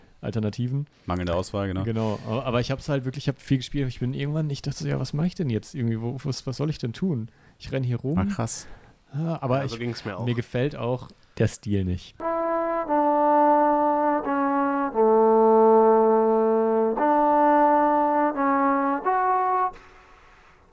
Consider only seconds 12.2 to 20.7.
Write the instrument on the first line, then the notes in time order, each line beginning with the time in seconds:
trombone
12.20 E4
12.87 D4
14.25 C#4
14.92 A3
16.98 D4
18.34 C#4
19.04 F#4